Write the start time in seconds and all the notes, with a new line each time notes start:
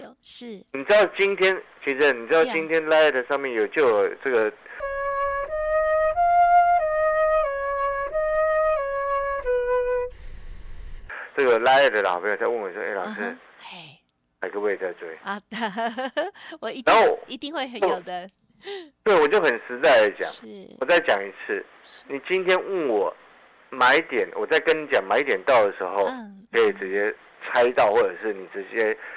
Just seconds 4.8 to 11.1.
4.80 C#5
5.47 D#5
6.14 F5
6.79 D#5
7.43 C#5
8.10 D#5
8.76 C#5
9.44 B4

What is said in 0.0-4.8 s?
是，你知道今天 其实你知道今天 Light 上面有就有这个